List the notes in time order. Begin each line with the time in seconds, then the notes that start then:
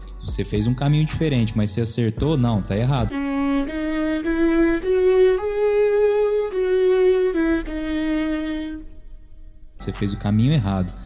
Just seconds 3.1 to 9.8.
3.10 C#4
3.67 D#4
4.24 E4
4.82 F#4
5.37 G#4
6.51 F#4
7.33 E4
7.66 D#4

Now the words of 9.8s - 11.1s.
Você fez o caminho errado.